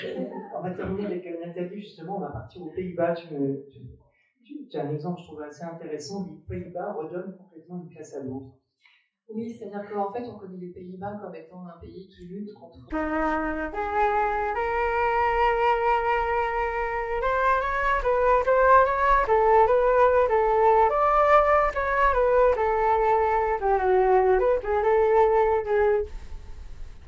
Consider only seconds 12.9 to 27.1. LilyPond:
\new Staff \with { instrumentName = "flute" } { \time 4/4 \tempo 4 = 146 dis'2 gis'2 | ais'1~ | ais'2~ ais'8 c''4 cis''8~ | cis''8 b'4 c''4 cis''4 a'8~ |
a'8 b'4. a'4. d''8~ | d''4. cis''4 b'4 a'8~ | a'2 g'8 fis'4. | b'8 gis'8 a'2 gis'4 | }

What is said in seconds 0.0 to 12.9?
On va terminer avec un interview, justement. On va partir aux Pays-Bas. Tu as un exemple, je trouve assez intéressant. Les Pays-Bas redonnent complètement une place à l'eau. Oui, c'est-à-dire qu'en fait, on connaît les Pays-Bas comme étant un pays qui lutte contre